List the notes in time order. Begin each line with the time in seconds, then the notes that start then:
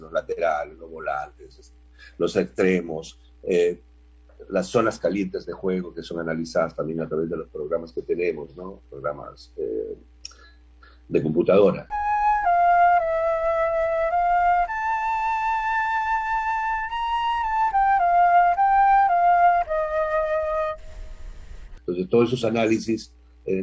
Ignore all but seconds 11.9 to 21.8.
11.90 G#5
12.45 F5
12.99 E5
14.10 F5
14.67 A5
16.89 A#5
17.43 A5
17.72 G5
17.99 F5
18.56 G5
19.08 F5
19.66 D#5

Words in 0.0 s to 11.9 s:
los laterales, los volantes, los extremos, eh, las zonas calientes de juego que son analizadas también a través de los programas que tenemos, ¿no? Programas eh, de computadora.